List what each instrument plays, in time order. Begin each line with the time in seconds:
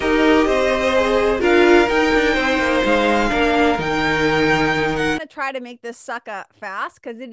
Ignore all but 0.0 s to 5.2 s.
0.00 cello D#4, viola G4, violin A#4 D#5
0.46 cello C4, violin C5
0.95 viola G#4
1.39 cello D4, viola F4, violin A#4 F5
1.88 viola D#4, cello D#4, violin G5
2.14 cello D4
2.34 cello C4, violin C5
2.58 cello A#3
2.84 cello G#3, violin F5
3.29 cello A#3, viola D4, violin A#4
3.78 cello D#3, viola D#4, violin G5
4.95 violin F#5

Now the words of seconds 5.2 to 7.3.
to try to make this sucker fast because it